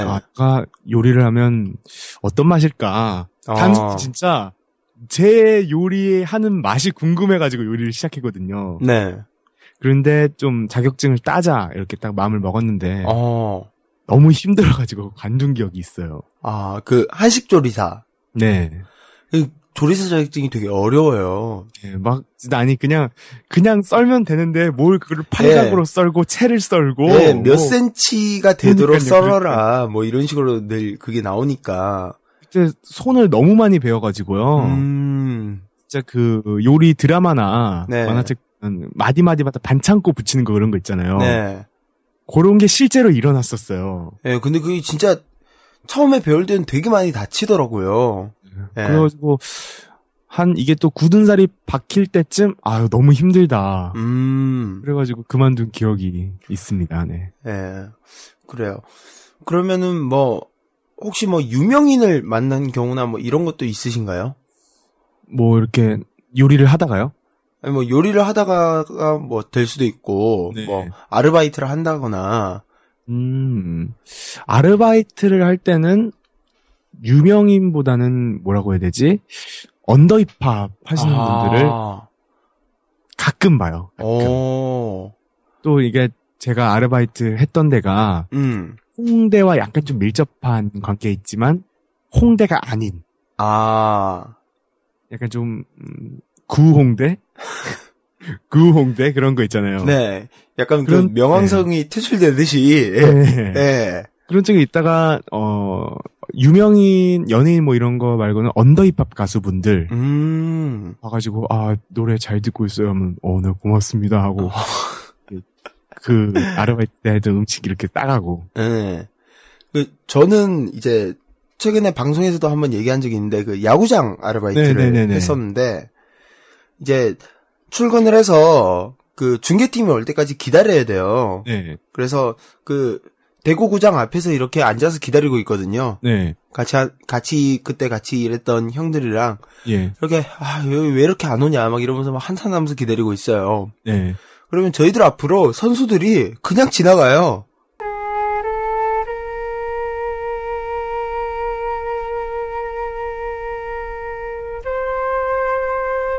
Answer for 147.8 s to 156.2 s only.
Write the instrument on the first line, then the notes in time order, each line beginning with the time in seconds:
flute
147.80 G#4
148.43 A4
149.05 A#4
154.64 C5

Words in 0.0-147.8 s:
아, 아까 요리를 하면 어떤 맛일까? 어. 단순히 진짜 제 요리하는 맛이 궁금해가지고 요리를 시작했거든요. 네. 그런데 좀 자격증을 따자 이렇게 딱 마음을 먹었는데 어, 너무 힘들어가지고 관둔 기억이 있어요. 아, 그, 한식 조리사. 네. 그 조리사 자격증이 되게 어려워요. 네, 막 아니 그냥 그냥 썰면 되는데 뭘 그거를 팔각으로 썰고 채를 썰고 네, 몇뭐 센치가 되도록 그러니까요, 썰어라. 뭐 이런 식으로 늘 그게 나오니까. 그때 손을 너무 많이 배워가지고요. 음, 진짜 그 요리 드라마나 네. 만화책 음, 마디마디마다 반창고 붙이는 거 그런 거 있잖아요. 네. 그런 게 실제로 일어났었어요. 예, 근데 그게 진짜 처음에 배울 때는 되게 많이 다치더라고요. 예. 그래가지고 한 이게 또 굳은 살이 박힐 때쯤 아유 너무 힘들다. 음, 그래가지고 그만둔 기억이 있습니다. 네. 예. 그래요. 그러면은 뭐, 혹시 뭐 유명인을 만난 경우나 뭐 이런 것도 있으신가요? 뭐 이렇게 요리를 하다가요. 아니 뭐 요리를 하다가 뭐 될 수도 있고, 네. 뭐 아르바이트를 한다거나, 음 아르바이트를 할 때는 유명인보다는 뭐라고 해야 되지? 언더 힙합 하시는 분들을 아, 가끔 봐요. 가끔. 오, 또 이게 제가 아르바이트 했던 데가 음, 홍대와 약간 좀 밀접한 관계에 있지만 홍대가 아닌 아, 약간 좀 음, 구홍대? 구홍대 그런 거 있잖아요. 네. 약간 그 그런- 명왕성이 퇴출되듯이, 예. 네. 예. 그런 쪽에 있다가 어 유명인 연예인 뭐 이런 거 말고는 언더 힙합 가수분들 음. 와가지고 아 노래 잘 듣고 있어요 하면 어네 고맙습니다 하고 그 아르바이트 때 하던 음식 이렇게 따가고 예. 그 저는 이제 최근에 방송에서도 한번 얘기한 적이 있는데 그 야구장 아르바이트를 네네네네. 했었는데 이제 출근을 해서 그 중계팀이 올 때까지 기다려야 돼요. 네 그래서 그 대구구장 앞에서 이렇게 앉아서 기다리고 있거든요. 네, 같이 하- 같이 그때 같이 일했던 형들이랑 예, 이렇게 아 여기 왜 이렇게 안 오냐 막 이러면서 막 한탄하면서 기다리고 있어요. 네. 그러면 저희들 앞으로 선수들이 그냥 지나가요.